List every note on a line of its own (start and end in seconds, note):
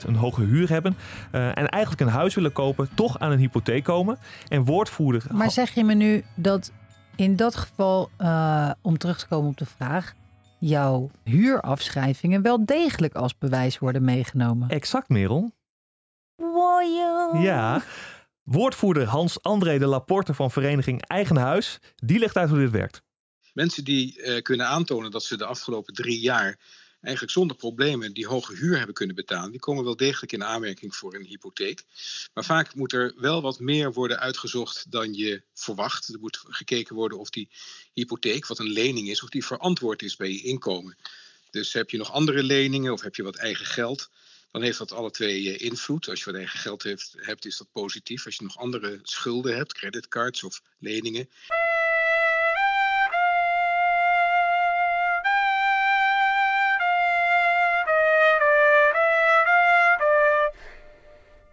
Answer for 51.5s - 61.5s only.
51.50 52.55 E5
52.55 53.08 G5
53.11 55.24 F5
55.24 56.79 G5
56.79 57.85 F5
57.86 58.39 D#5
58.39 58.92 D5
58.93 59.45 E5
59.45 59.98 F5
59.99 60.52 D5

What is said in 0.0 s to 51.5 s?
een hoge huur hebben eh, en eigenlijk een huis willen kopen, toch aan een hypotheek komen. En woordvoerder Maar zeg je me nu dat in dat geval, om terug te komen op de vraag, jouw huurafschrijvingen wel degelijk als bewijs worden meegenomen? Exact, Merel. Ja. Woordvoerder Hans-André de Laporte van vereniging Eigen Huis, die legt uit hoe dit werkt. Mensen die eh, kunnen aantonen dat ze de afgelopen drie jaar eigenlijk zonder problemen die hoge huur hebben kunnen betalen, die komen wel degelijk in aanmerking voor een hypotheek. Maar vaak moet er wel wat meer worden uitgezocht dan je verwacht. Er moet gekeken worden of die hypotheek, wat een lening is, of die verantwoord is bij je inkomen. Dus heb je nog andere leningen of heb je wat eigen geld, dan heeft dat alle twee eh, invloed. Als je wat eigen geld hebt, is dat positief. Als je nog andere schulden hebt, creditcards of leningen,